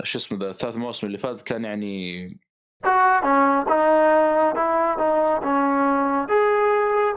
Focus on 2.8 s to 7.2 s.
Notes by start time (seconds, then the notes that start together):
2.84 F#4
3.22 C#4
3.68 D#4
4.55 E4
4.98 D#4
5.42 C#4
6.28 G#4